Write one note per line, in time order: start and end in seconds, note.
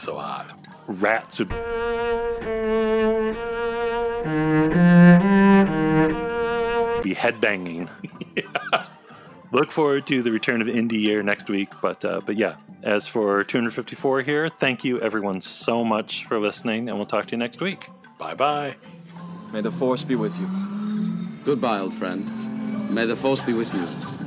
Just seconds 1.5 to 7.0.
1.50 2.41 A#3
2.44 3.33 A3
3.33 4.24 A#3
4.24 4.70 D#3
4.73 5.20 F3
5.20 5.66 G3
5.67 6.10 D#3
6.10 7.03 A#3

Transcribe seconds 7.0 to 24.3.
be headbanging. look forward to the return of Indy Year next week. But uh, but yeah, as for 254 here, thank you everyone so much for listening, and we'll talk to you next week. Bye bye. May the Force be with you. Goodbye, old friend. May the Force be with you.